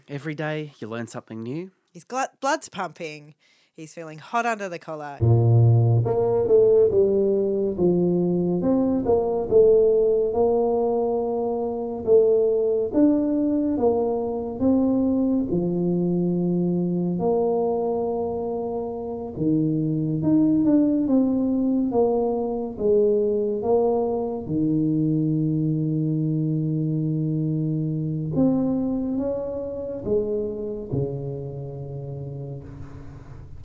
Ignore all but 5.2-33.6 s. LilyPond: \new Staff \with { instrumentName = "tuba" } { \time 4/4 \tempo 4 = 70 ais,4 ais8 a8 g4 f4 | c'8 ais8 a4 ais2 | a4 d'4 ais4 c'4 | f2 ais2~ |
ais8 dis4 dis'8 d'8 c'4 ais8~ | ais8 gis4 ais4 dis4.~ | dis2. c'4 | cis'4 gis4 cis2 | }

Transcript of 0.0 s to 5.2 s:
Every day you learn something new. His gl- blood's pumping. He's feeling hot under the collar.